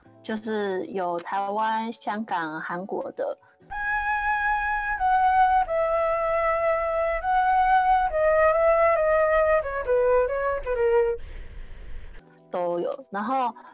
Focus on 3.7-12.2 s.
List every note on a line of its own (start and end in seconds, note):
3.70 4.98 G#5
4.98 5.64 F#5
5.66 7.21 E5
7.21 8.09 F#5
8.10 8.52 D#5
8.52 8.95 E5
8.95 9.62 D#5
9.62 9.84 C#5
9.85 10.27 B4
10.27 10.60 C#5
10.64 10.75 B4
10.75 11.19 A#4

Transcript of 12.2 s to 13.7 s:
都有。然后